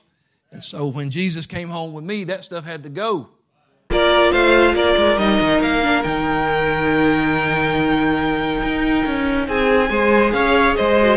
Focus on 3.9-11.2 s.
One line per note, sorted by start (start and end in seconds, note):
3.90 4.31 A#3
3.90 5.18 F4
3.90 4.31 A#4
3.90 4.31 D5
4.31 4.73 A3
4.31 4.74 C5
4.31 4.74 F5
4.73 4.95 A#3
4.73 9.46 A#4
4.73 5.18 D5
4.97 5.17 G#3
5.17 5.39 G3
5.17 5.82 D#4
5.17 5.60 D#5
5.40 5.61 D#3
5.61 6.04 A#3
5.61 6.03 F5
5.82 6.04 D4
6.03 8.62 D#3
6.03 9.89 D#4
6.03 9.46 G5
8.62 9.05 D#4
9.05 9.48 C#4
9.46 9.90 C4
9.46 9.89 G#4
9.46 10.32 G#5
9.89 10.32 G#3
9.89 10.96 G#4
9.89 10.33 C5
10.32 10.75 C#4
10.32 10.77 C#5
10.32 10.75 F5
10.76 11.17 G#3
10.76 11.17 C5
10.76 11.17 D#5
11.01 11.17 F#4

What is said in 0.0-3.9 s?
And so when Jesus came home with me, that stuff had to go.